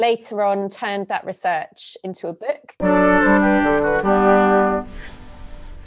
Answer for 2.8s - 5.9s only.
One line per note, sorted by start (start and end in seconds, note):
2.80 3.21 F#3
2.80 4.03 D4
2.80 3.40 A4
2.80 3.20 D5
3.20 3.61 G3
3.20 3.41 C5
3.40 3.81 G4
3.40 3.62 B4
3.61 4.01 D3
3.61 3.83 A4
3.82 4.02 F#4
3.82 4.02 B4
4.01 4.83 G3
4.01 4.86 B3
4.01 4.85 D4
4.01 4.84 G4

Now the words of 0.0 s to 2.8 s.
later on turned that research into a book